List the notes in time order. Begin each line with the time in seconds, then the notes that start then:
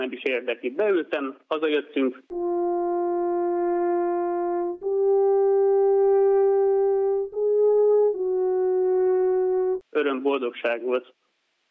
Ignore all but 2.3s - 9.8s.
2.30 F4
4.81 G4
7.32 G#4
8.13 F#4